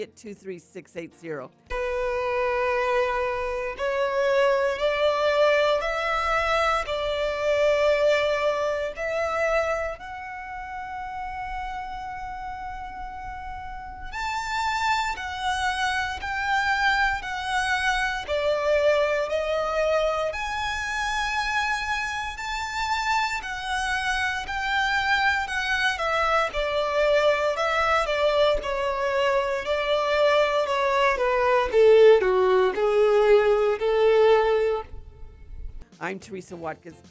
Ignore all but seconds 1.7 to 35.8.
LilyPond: \new Staff \with { instrumentName = "violin" } { \time 4/4 \tempo 4 = 58 b'2 cis''4 d''4 | e''4 d''2 e''4 | fis''1 | a''4 fis''4 g''4 fis''4 |
d''4 dis''4 gis''2 | a''4 fis''4 g''4 fis''8 e''8 | d''4 e''8 d''8 cis''4 d''4 | cis''8 b'8 a'8 fis'8 gis'4 a'4 | }